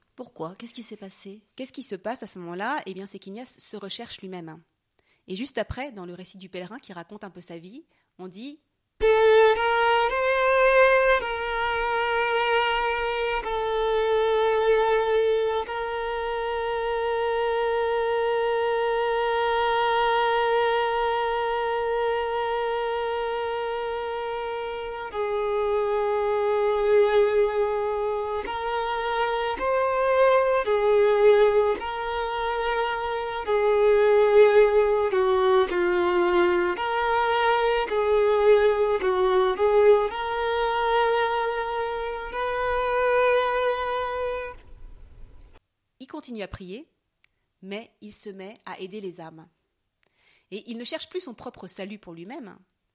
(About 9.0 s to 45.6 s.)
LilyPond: \new Staff \with { instrumentName = "violin" } { \time 4/4 \tempo 4 = 54 a'8 ais'8 c''4 ais'2 | a'2 ais'2~ | ais'1~ | ais'2~ ais'8 gis'4.~ |
gis'4. ais'4 c''4 gis'8~ | gis'8 ais'4. gis'4. fis'8 | f'4 ais'4 gis'4 fis'8 gis'8 | ais'2 b'2 | }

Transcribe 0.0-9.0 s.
Pourquoi? Qu'est-ce qui s'est passé? Qu'est-ce qui se passe à ce moment-là? Eh bien, c'est qu'Ignace se recherche lui-même. Et juste après, dans le récit du pèlerin qui raconte un peu sa vie, on dit